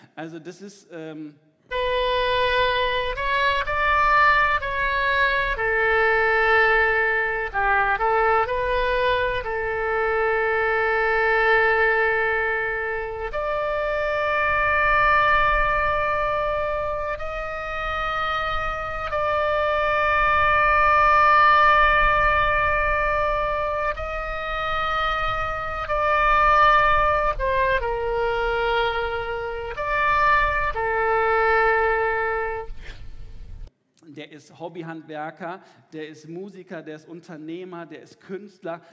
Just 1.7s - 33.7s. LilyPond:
\new Staff \with { instrumentName = "oboe" } { \time 4/4 \tempo 4 = 62 b'4. cis''8 d''4 cis''4 | a'2 g'8 a'8 b'4 | a'1 | d''1 |
dis''2 d''2~ | d''2. dis''4~ | dis''4 d''4. c''8 ais'4~ | ais'4 d''4 a'2 | }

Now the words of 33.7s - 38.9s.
der ist Hobbyhandwerker, der ist Musiker, der ist Unternehmer, der ist Künstler.